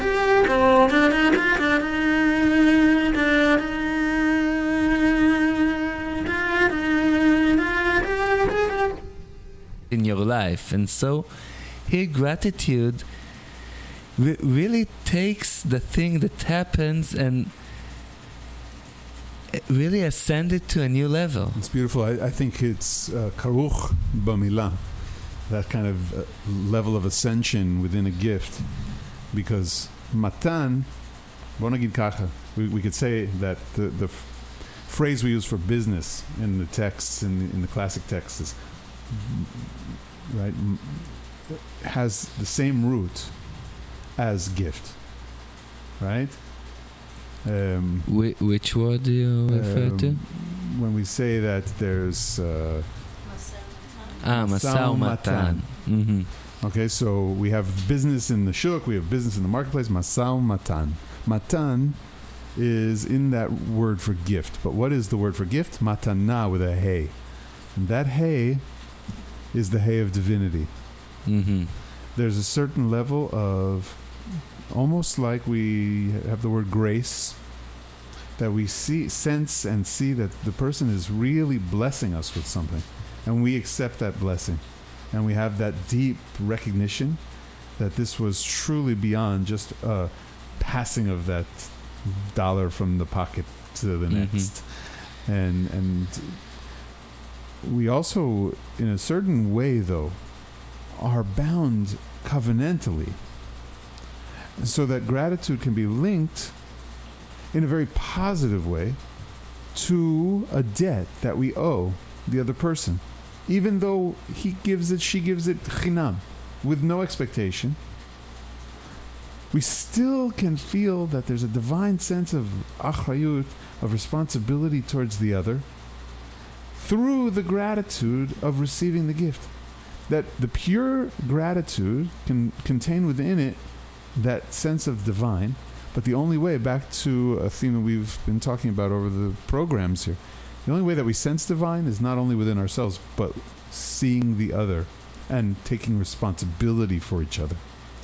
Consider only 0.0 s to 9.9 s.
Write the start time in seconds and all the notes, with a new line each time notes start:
0.00 G4
0.47 C4
0.90 D4
1.11 D#4
1.36 F4
1.58 D4
1.80 D#4
3.15 D4
3.59 D#4
6.27 F4
6.70 D#4
7.58 F4
8.03 G4
8.48 G#4
8.69 G4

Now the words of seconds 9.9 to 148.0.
in your life, and so here gratitude re- really takes the thing that happens and really ascend it to a new level. It's beautiful. I, I think it's uh, karuch bamila, that kind of uh, level of ascension within a gift, because matan, bוא נגיד ככה, we, we could say that the, the f- phrase we use for business in the texts, in the, in the classic texts is right, m- has the same root as gift, right? Um, Whi- which word do you refer to? um, When we say that there's uh, Ah, Masao Matan. hmm Okay, so we have business in the shuk, we have business in the marketplace, masao matan. Matan is in that word for gift. But what is the word for gift? Matana with a hey. And that hey is the hey of divinity. hmm There's a certain level of almost like we have the word grace that we see sense and see that the person is really blessing us with something and we accept that blessing and we have that deep recognition that this was truly beyond just a passing of that dollar from the pocket to the Mhm. next and and we also in a certain way though are bound covenantally so that gratitude can be linked in a very positive way to a debt that we owe the other person even though he gives it she gives it chinam with no expectation we still can feel that there's a divine sense of achrayut of responsibility towards the other through the gratitude of receiving the gift that the pure gratitude can contain within it that sense of divine. But the only way, back to a theme that we've been talking about over the programs here, the only way that we sense divine is not only within ourselves, but seeing the other and taking responsibility for each other.